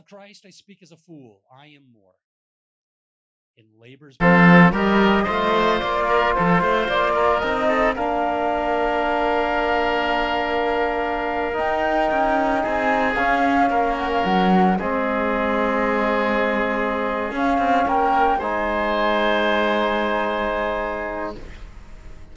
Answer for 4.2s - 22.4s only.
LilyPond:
<<
  \new Staff \with { instrumentName = "flute" } { \time 4/4 \tempo 4 = 112 f''4 dis''2 d''4 | c''4 d''4 dis''4 f''4~ | f''1~ | f''4.~ f''16 g''2 gis''16~ |
gis''8. f''4. fis''16 f''16 fis''4 dis''16~ | dis''1~ | dis''8 f''4 g''4 gis''4.~ | gis''1 | }
  \new Staff \with { instrumentName = "oboe" } { \time 4/4 a'4 ais'4 c''4. ais'8 | a'8 c''4 ais'4 a'8 ais'4~ | ais'1~ | ais'2.~ ais'8. gis'16~ |
gis'4.~ gis'16 ais'2 gis'16~ | gis'1~ | gis'4. ais'4 c''4.~ | c''1 | }
  \new Staff \with { instrumentName = "trombone" } { \time 4/4 c'4 g'4 f'2~ | f'2 dis'4 d'4~ | d'1~ | d'4.~ d'16 dis'2~ dis'16~ |
dis'8. cis'2. c'16~ | c'1~ | c'8 cis'2 dis'4.~ | dis'1 | }
  \new Staff \with { instrumentName = "cello" } { \time 4/4 f4 g4 a4 ais4 | f8 a8 ais4 c'4 ais4~ | ais1~ | ais4.~ ais16 dis'4 cis'4 c'16~ |
c'8. cis'4 ais4 fis4 gis16~ | gis1~ | gis8 cis'8 c'8 ais4 gis4.~ | gis1 | }
>>